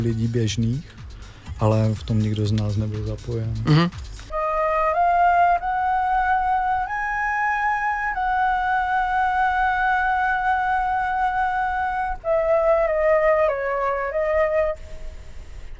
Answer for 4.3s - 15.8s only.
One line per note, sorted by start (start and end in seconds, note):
4.30 4.93 D#5
4.93 5.58 F5
5.60 6.86 F#5
6.86 8.14 G#5
8.14 12.17 F#5
12.23 12.87 E5
12.87 13.48 D#5
13.48 14.11 C#5
14.11 14.75 D#5